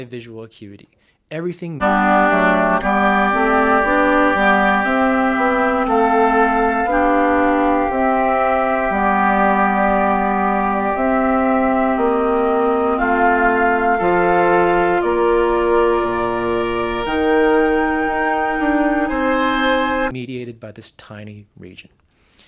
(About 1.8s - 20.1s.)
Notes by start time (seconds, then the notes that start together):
1.80 G3 B3 D4 G4
2.30 F#3 A3
2.81 G3 B3 G4 D5
3.31 A3 C4
3.83 B3 D4
4.34 G3 B3
4.84 C4 E5
5.36 B3
5.86 A3 A4 F5
6.84 B3 D4
6.90 G4
7.90 C4 E5
8.90 G3 B3 D5
10.95 C4 E5
11.97 A#3 D#5
12.97 A3 F4 F5
13.98 F3 F4 A4
15.01 A#3 A#4 D5
16.01 A#2
17.05 D#3 D#4 G5
18.07 D#4
18.59 D4
19.07 C4 C5 G#5